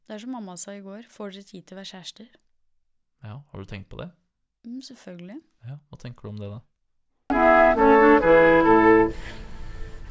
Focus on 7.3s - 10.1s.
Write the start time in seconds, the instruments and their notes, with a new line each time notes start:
7.30 clarinet B3, bassoon E4, oboe G#4, flute E5
7.74 bassoon A3, clarinet C#4, oboe A4, flute C#5
7.98 clarinet D4
8.20 bassoon E3, clarinet E4, oboe G#4, flute B4
8.64 bassoon A2, oboe A4, flute A4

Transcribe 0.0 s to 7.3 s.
Det er som mamma sa i går, får dere tid til å være kjærester? Ja, har du tenkt på det? Mm, selvfølgelig. Ja, hva tenker du om det, da?